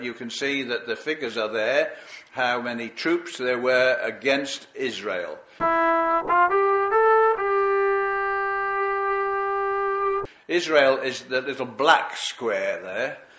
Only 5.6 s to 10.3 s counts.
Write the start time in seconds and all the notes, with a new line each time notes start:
5.60 E4
6.28 F4
6.49 G4
6.91 A4
7.37 G4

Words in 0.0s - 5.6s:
you can see that the figures are there, how many troops there were against Israel.